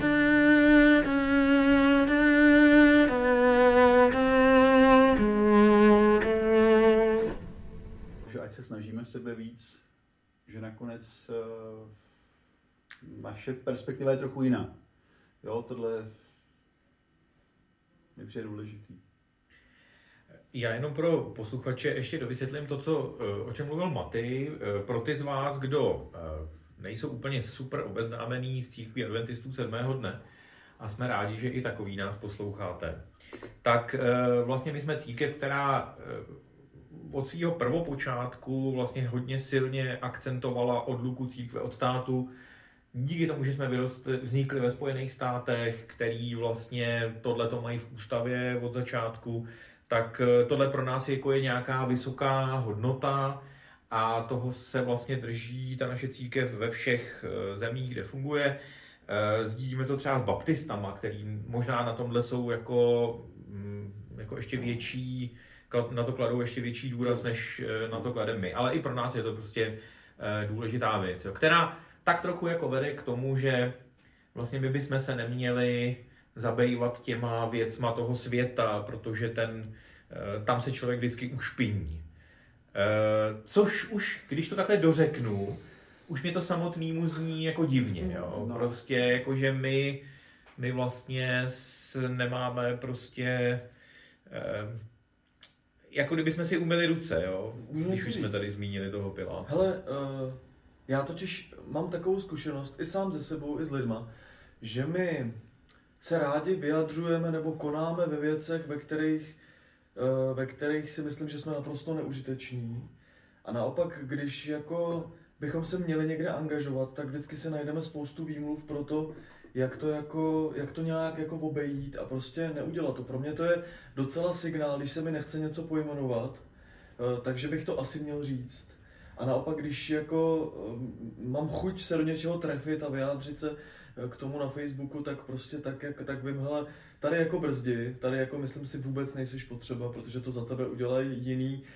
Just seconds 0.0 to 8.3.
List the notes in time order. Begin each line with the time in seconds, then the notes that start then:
0.00 D4
1.04 C#4
2.07 D4
3.08 B3
4.12 C4
5.17 G#3
6.23 A3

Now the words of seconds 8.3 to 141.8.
že ať se snažíme sebe víc, že nakonec eh, naše perspektiva je trochu jiná. Jo, tohle je přijde důležitý. Já jenom pro posluchače ještě dovysvětlím to, co, eh, o čem mluvil Maty. Eh, pro ty z vás, kdo eh, nejsou úplně super obeznámení z církví adventistů sedmého dne, a jsme rádi, že i takový nás posloucháte, tak vlastně my jsme církev, která od svého prvopočátku vlastně hodně silně akcentovala odluku církve od státu, díky tomu, že jsme vyrostli, vznikli ve Spojených státech, který vlastně tohle to mají v ústavě od začátku, tak eh, tohle pro nás je, jako je nějaká vysoká hodnota a toho se vlastně drží ta naše církev ve všech eh, zemích, kde funguje. Eh, sdílíme to třeba s baptistama, který možná na tomhle jsou jako, mm, jako ještě větší, na to kladou ještě větší důraz, než na to klademe my. Ale i pro nás je to prostě důležitá věc, která tak trochu jako vede k tomu, že vlastně my bychom se neměli zabývat těma věcma toho světa, protože ten, eh, tam se člověk vždycky ušpiní. Eh, což už, když to takhle dořeknu, už mě to samotnému zní jako divně. Jo? No. Prostě jako, že my my vlastně s, nemáme prostě eh, jako kdyby jsme si umyli ruce, jo? Můžu Když už jsme tady zmínili toho Piláta. Hele, uh, já totiž mám takovou zkušenost i sám ze sebou, i s lidma, že my se rádi vyjadřujeme nebo konáme ve věcech, ve kterých, ve kterých si myslím, že jsme naprosto neužiteční. A naopak, když jako bychom se měli někde angažovat, tak vždycky si najdeme spoustu výmluv pro to, jak to, jako, jak to nějak jako obejít a prostě neudělat to. Pro mě to je docela signál, když se mi nechce něco pojmenovat, eh, takže bych to asi měl říct. A naopak, když jako eh, mám chuť se do něčeho trefit a vyjádřit se eh, k tomu na Facebooku, tak prostě tak, jak, tak vím, hele, tady jako brzdi, tady jako myslím si vůbec nejsiš potřeba, protože to za tebe udělají jiný